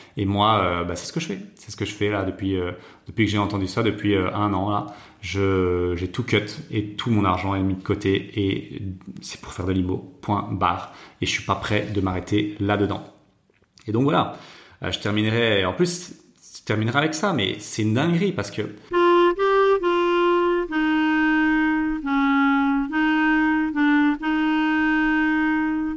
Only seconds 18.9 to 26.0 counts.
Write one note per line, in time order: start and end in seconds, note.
18.91 19.35 F4
19.36 19.79 G4
19.79 20.68 F4
20.68 22.00 D#4
22.02 22.89 C#4
22.89 23.72 D#4
23.72 24.16 D4
24.20 25.96 D#4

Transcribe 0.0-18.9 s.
Et moi, euh, bah, c'est ce que je fais. C'est ce que je fais là depuis euh, depuis que j'ai entendu ça depuis euh, un an là. J'ai tout cut et tout mon argent est mis de côté et c'est pour faire de l'IMO. Point barre. Et je suis pas prêt de m'arrêter là-dedans. Et donc voilà. je terminerai. En plus, je terminerai avec ça, mais c'est une dinguerie parce que